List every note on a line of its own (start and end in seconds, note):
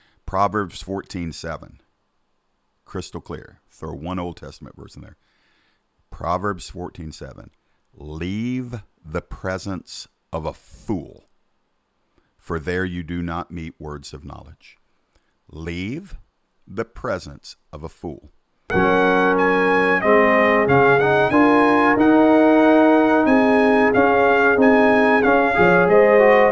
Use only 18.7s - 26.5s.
18.70 20.03 F#3
18.70 20.02 C#4
18.70 20.01 A#4
18.70 19.35 F#5
19.37 20.01 G#5
20.01 20.67 G#3
20.01 20.66 C4
20.01 21.31 G#4
20.01 20.66 D#5
20.66 21.30 C#3
20.66 20.99 C#4
20.66 20.99 F5
20.99 21.32 D#4
20.99 21.30 F#5
21.30 21.95 D4
21.30 21.97 F4
21.30 23.27 A#4
21.30 21.95 G#5
21.95 23.26 D#4
21.95 23.94 D#4
21.95 23.26 F#5
23.26 23.91 C4
23.26 25.56 G#4
23.26 23.91 G#5
23.93 24.56 C#4
23.93 24.58 F5
24.56 25.21 C4
24.56 25.21 D#4
24.56 25.22 G#5
25.22 25.56 C#4
25.22 25.54 C#4
25.22 25.87 F5
25.54 25.87 F3
25.54 26.19 G#4
25.54 25.89 C#5
25.87 26.51 G#3
25.87 26.51 C5
25.87 26.51 D#5
26.19 26.51 F#4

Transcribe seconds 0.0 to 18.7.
Proverbs 14 7 crystal clear. Throw one Old Testament verse in there. Proverbs 14:7. Leave the presence of a fool, for there you do not meet words of knowledge. Leave the presence of a fool.